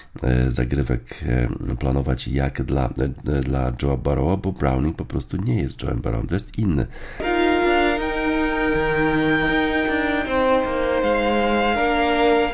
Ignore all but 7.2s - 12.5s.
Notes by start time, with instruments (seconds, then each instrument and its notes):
7.20 cello D#4, viola F4, violin A#4 F5
7.64 cello D4
7.96 viola D#4, cello D#4, violin G5
8.74 cello D#3
9.48 cello D#4
9.88 cello D4
10.25 cello C4, violin C5
10.64 cello A#3
11.02 cello G#3, violin F5
11.74 cello A#3, viola D4, violin A#4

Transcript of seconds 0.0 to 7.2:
E, zagrywek e, planować jak dla, dla Joe'a Barrowa, bo Browning po prostu nie jest Joe'em Barrowem, to jest inny